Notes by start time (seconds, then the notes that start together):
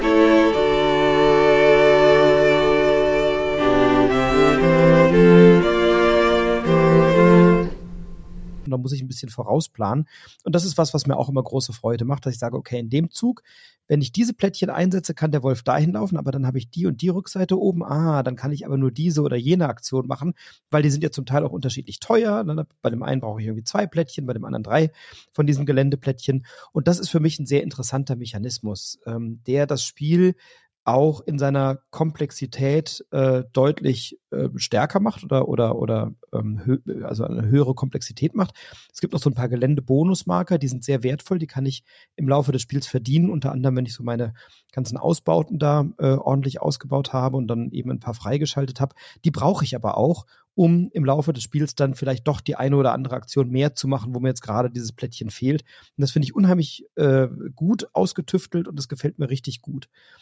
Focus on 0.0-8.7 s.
0.00 A3 E4 A4 C#5
0.53 D3 F#4 D5
3.58 B2 D4 G4
4.09 C3 C4 E5
4.32 D3
4.61 E3 C5
5.09 F3 F4 A4
5.62 A#3 D5
6.65 E3 G4 C5
7.12 F3 A3 F4